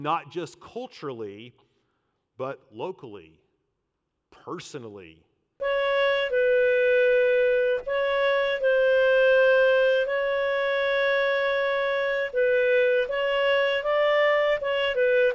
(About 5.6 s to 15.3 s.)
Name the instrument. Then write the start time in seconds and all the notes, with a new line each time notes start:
clarinet
5.60 C#5
6.30 B4
7.86 C#5
8.60 C5
10.06 C#5
12.32 B4
13.08 C#5
13.83 D5
14.60 C#5
14.95 B4